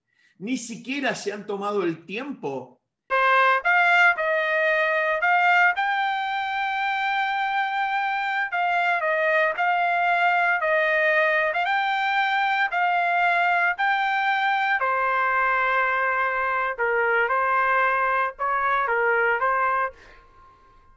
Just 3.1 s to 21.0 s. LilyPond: \new Staff \with { instrumentName = "trumpet" } { \time 4/4 \tempo 4 = 114 c''4 f''4 dis''2 | f''4 g''2.~ | g''2~ g''16 f''4 dis''8.~ | dis''16 f''2 dis''4.~ dis''16 |
f''16 g''2 f''4.~ f''16~ | f''16 g''2 c''4.~ c''16~ | c''2 ais'4 c''4~ | c''4 cis''4 ais'4 c''4 | }